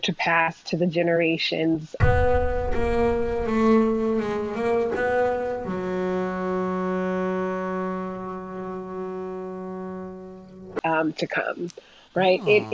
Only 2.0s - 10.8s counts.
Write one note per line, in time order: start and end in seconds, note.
2.00 2.73 B3
2.74 3.46 A#3
3.46 4.19 A3
4.19 4.55 G#3
4.55 4.91 A#3
4.95 5.65 B3
5.65 10.77 F#3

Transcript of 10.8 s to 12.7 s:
um, to come right? It